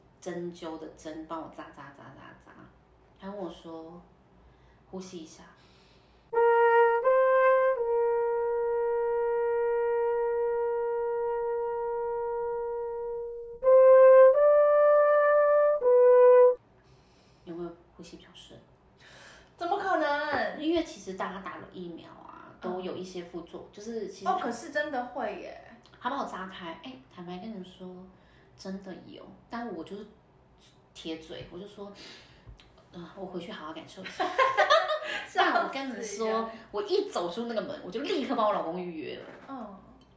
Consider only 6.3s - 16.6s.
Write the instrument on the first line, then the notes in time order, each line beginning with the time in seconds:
horn
6.32 A#4
7.03 C5
7.76 A#4
13.62 C5
14.34 D5
15.81 B4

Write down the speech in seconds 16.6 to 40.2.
有没有呼吸比较顺？怎么可能？因为其实大家打了疫苗啊，都有一些副作，就是其实哦，可是真的会耶。他帮我扎开，哎、坦白跟你们说，真的有，但我就是铁嘴，我就说，嗯、我回去好好感受一下。但我跟你们说，我一走出那个门，我就立刻帮我老公预约了，嗯。